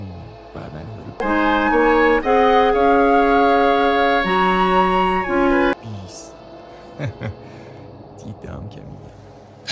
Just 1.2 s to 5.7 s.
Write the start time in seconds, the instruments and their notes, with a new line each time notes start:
1.20 bassoon G#3, clarinet D#4, oboe C5, flute G#5
1.71 bassoon A#3, oboe C#5
2.22 bassoon C4, clarinet G#4, oboe D#5, flute F#5
2.73 bassoon C#4, oboe C#5, flute F5
4.23 bassoon F#3, clarinet F#4, flute A#5
5.23 bassoon C#4, clarinet F4, flute G#5
5.50 oboe B4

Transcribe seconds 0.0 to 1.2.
میگه؟ بدنی داره